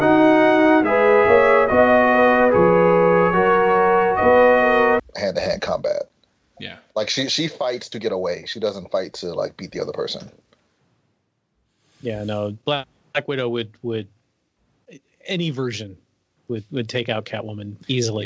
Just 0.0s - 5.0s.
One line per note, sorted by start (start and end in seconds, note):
0.00 0.83 D#4
0.00 0.83 F#4
0.00 0.83 F#5
0.83 1.24 G#3
0.83 1.68 G#4
0.83 1.27 B4
0.83 1.67 E5
1.27 1.69 A#3
1.27 1.69 C#5
1.67 2.54 B3
1.67 2.50 F#4
1.67 2.50 D#5
1.67 2.11 D#5
2.13 3.34 B4
2.50 3.33 F3
2.50 3.33 G#4
2.50 4.16 C#5
3.33 4.17 F#3
3.33 4.99 F#4
3.33 4.17 A#4
4.16 5.00 B3
4.16 4.60 B4
4.16 4.99 D#5
4.61 5.00 A#4